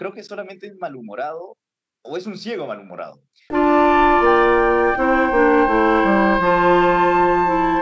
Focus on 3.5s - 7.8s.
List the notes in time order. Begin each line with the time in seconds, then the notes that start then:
3.50 D4 F4 D5 A5
4.20 A#3 G5
4.96 C4 E4 C5
5.31 A#3 D4
5.67 A3 E4
6.03 G3
6.38 F3 F4 A5
7.45 E4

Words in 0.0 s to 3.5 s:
Creo que solamente es malhumorado o es un ciego malhumorado.